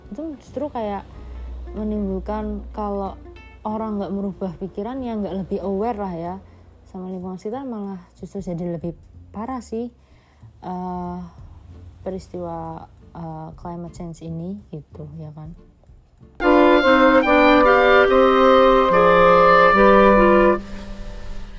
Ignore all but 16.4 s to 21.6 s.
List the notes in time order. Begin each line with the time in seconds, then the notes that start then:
16.40 D4 F4 B4 F5
16.81 C4 D#4 C5
17.21 B3 D4 D5 G5
17.64 G4 F5
18.07 C4 C5 D#5
18.89 F3 G#4 D5
19.72 G3 G4 B4
20.16 F4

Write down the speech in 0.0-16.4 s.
Itu justru kayak menimbulkan kalau orang nggak merubah pikiran yang nggak lebih aware lah ya sama lingkungan sekitar malah justru jadi lebih parah sih uh, peristiwa uh, climate change ini gitu ya kan